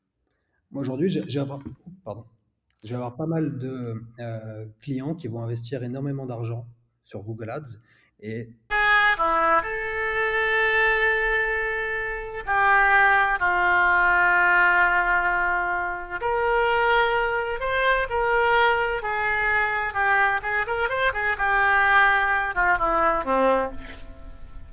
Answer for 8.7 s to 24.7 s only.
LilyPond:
\new Staff \with { instrumentName = "oboe" } { \time 4/4 \tempo 4 = 128 gis'4 e'4 a'2~ | a'1 | g'2 f'2~ | f'1 |
ais'2. c''4 | ais'2 gis'2 | g'4 gis'8 ais'8 c''8 gis'8 g'4~ | g'4. f'8 e'4 c'4 | }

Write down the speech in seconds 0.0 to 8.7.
Moi aujourd'hui, j'ai avoir, pardon, je avoir pas mal de euh, clients qui vont investir énormément d'argent sur Google Ads et